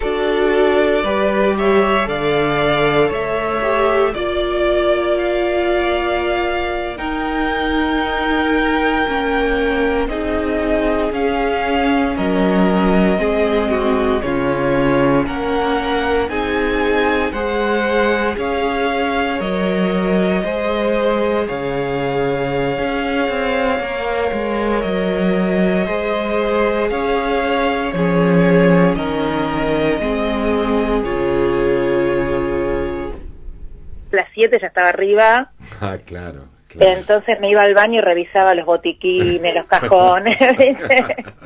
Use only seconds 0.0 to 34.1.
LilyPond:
<<
  \new Staff \with { instrumentName = "violin" } { \time 4/4 \tempo 4 = 58 d''4. e''8 f''4 e''4 | d''4 f''4.~ f''16 g''4~ g''16~ | g''4.~ g''16 dis''4 f''4 dis''16~ | dis''4.~ dis''16 cis''4 fis''4 gis''16~ |
gis''8. fis''4 f''4 dis''4~ dis''16~ | dis''8. f''2.~ f''16 | dis''2 f''4 cis''4 | dis''2 cis''2 | }
  \new Staff \with { instrumentName = "violin" } { \time 4/4 a'4 b'8 cis''8 d''4 cis''4 | d''2~ d''8. ais'4~ ais'16~ | ais'4.~ ais'16 gis'2 ais'16~ | ais'8. gis'8 fis'8 f'4 ais'4 gis'16~ |
gis'8. c''4 cis''2 c''16~ | c''8. cis''2.~ cis''16~ | cis''4 c''4 cis''4 gis'4 | ais'4 gis'2. | }
  \new Staff \with { instrumentName = "viola" } { \time 4/4 fis'4 g'4 a'4. g'8 | f'2~ f'8. dis'4~ dis'16~ | dis'8. cis'4 dis'4 cis'4~ cis'16~ | cis'8. c'4 cis'2 dis'16~ |
dis'8. gis'2 ais'4 gis'16~ | gis'2. ais'4~ | ais'4 gis'2 cis'4~ | cis'4 c'4 f'2 | }
  \new Staff \with { instrumentName = "cello" } { \time 4/4 d'4 g4 d4 a4 | ais2~ ais8. dis'4~ dis'16~ | dis'8. ais4 c'4 cis'4 fis16~ | fis8. gis4 cis4 ais4 c'16~ |
c'8. gis4 cis'4 fis4 gis16~ | gis8. cis4~ cis16 cis'8 c'8 ais8 gis8 | fis4 gis4 cis'4 f4 | dis4 gis4 cis2 | }
>>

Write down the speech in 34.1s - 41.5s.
las 7 ya estaba arriba. Ah, claro. Entonces me iba al baño y revisaba los botiquines, los cajones.